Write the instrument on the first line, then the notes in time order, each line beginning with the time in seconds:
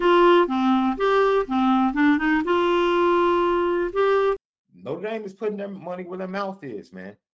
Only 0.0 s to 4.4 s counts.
clarinet
0.00 F4
0.47 C4
0.97 G4
1.47 C4
1.93 D4
2.18 D#4
2.44 F4
3.93 G4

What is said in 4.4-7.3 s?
Notre Dame is putting their money where their mouth is, man.